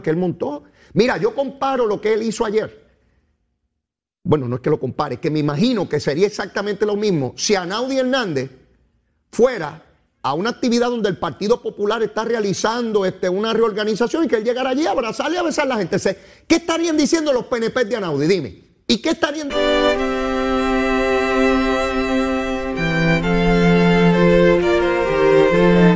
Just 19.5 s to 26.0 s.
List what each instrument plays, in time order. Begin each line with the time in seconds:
19.50 cello B3, viola D4, violin G4 D5
19.95 viola C4, cello C4, violin E5
22.75 cello E3, violin G5
23.21 cello F3, violin A4 F5
24.12 viola F4, violin C5
24.60 cello A#3, violin A#4 D5
24.80 violin C5
25.05 cello D#3, viola G4
25.51 cello F3, viola F4, violin A4
25.74 viola D#4